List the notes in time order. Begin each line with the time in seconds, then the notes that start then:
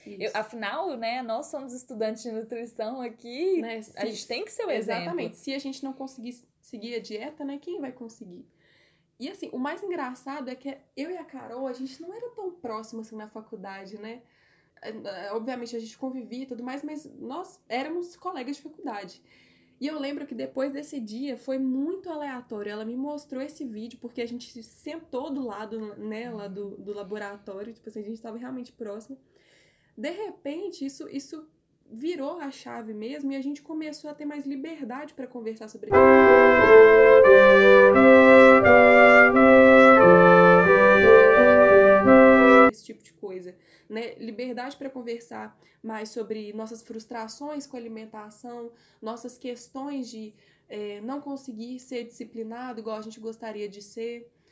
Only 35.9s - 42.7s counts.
35.90 C4 E4 G4 C5
36.27 B3
36.59 A3 A4
36.95 C5
37.23 G3 G4 D5
37.61 B4
37.93 C4 C5 E5
38.60 B3 D5 F5
39.31 C4 C5 E5
39.96 F3 A4 D5
40.64 G3 G4 B4
41.01 A3 C5
41.33 B3 D5
41.70 G3
42.04 C4 C5 E5
42.38 B4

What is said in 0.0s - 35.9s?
Eu, afinal, né, nós somos estudantes de nutrição aqui, né, a gente tem que ser o exatamente. exemplo. Exatamente. Se a gente não conseguir seguir a dieta, né, quem vai conseguir? E assim, o mais engraçado é que eu e a Carol, a gente não era tão próximo assim na faculdade, né? É, obviamente a gente convivia e tudo mais, mas nós éramos colegas de faculdade. E eu lembro que depois desse dia foi muito aleatório. Ela me mostrou esse vídeo porque a gente sentou do lado, né, lá do, do laboratório, tipo assim, a gente estava realmente próximo. De repente, isso, isso virou a chave mesmo e a gente começou a ter mais liberdade para conversar sobre